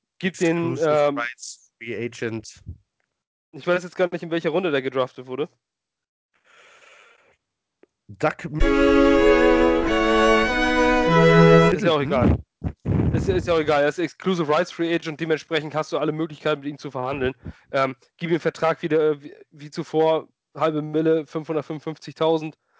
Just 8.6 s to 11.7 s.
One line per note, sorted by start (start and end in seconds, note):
8.60 9.19 C#4
8.60 10.49 E4
8.60 9.87 G#4
8.60 9.84 C#5
9.19 9.81 B3
9.87 10.46 A3
9.87 10.48 C#5
9.87 11.09 F#5
10.46 11.06 B3
10.46 11.12 D#4
10.46 11.72 B4
11.06 11.69 E3
11.06 11.72 G#4
11.06 11.72 E5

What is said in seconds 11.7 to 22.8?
Ist ja auch egal. Ist, ist ja auch egal. Er ist Exclusive Rights Free Agent. Dementsprechend hast du alle Möglichkeiten, mit ihm zu verhandeln. Ähm, gib ihm einen Vertrag wieder wie, wie zuvor halbe Mille, 555.000,